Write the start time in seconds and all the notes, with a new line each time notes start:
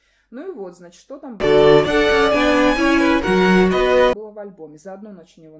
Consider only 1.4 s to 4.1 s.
1.40 D3 F#4 A4 D5
1.83 D4 D5 F#5
1.89 A4
2.11 C#4
2.30 B3 D4 G#5
2.76 C#4 E4 C#5
3.00 B4
3.21 F#3 F#4 A#4 F#5
3.70 B3 B4 D#5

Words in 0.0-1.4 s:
Ну и вот, значит, что там